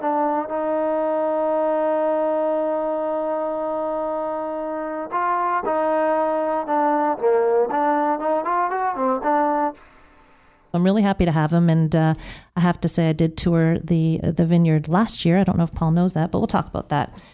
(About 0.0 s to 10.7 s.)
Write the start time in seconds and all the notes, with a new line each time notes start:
0.00 D4
0.48 D#4
5.12 F4
5.65 D#4
6.66 D4
7.18 A#3
7.70 D4
8.19 D#4
8.44 F4
8.70 F#4
8.95 C4
9.23 D4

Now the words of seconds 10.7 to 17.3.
I'm really happy to have them. And uh, I have to say, I did tour the the vineyard last year. I don't know if Paul knows that, but we'll talk about that.